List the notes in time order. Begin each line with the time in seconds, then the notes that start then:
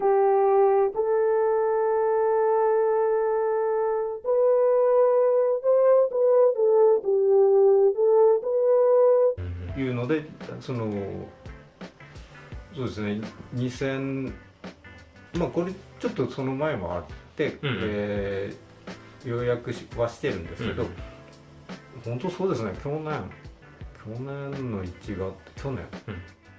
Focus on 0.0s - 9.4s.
0.00 G4
0.94 A4
4.24 B4
5.62 C5
6.11 B4
6.55 A4
7.03 G4
7.94 A4
8.42 B4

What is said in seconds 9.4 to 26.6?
んていうのでそのそうですね2000まあこれちょっとその前もあって、うんうん。えー予約しはしてるんですけど、うん。本当そうですね去年 去年の1月去年、うん。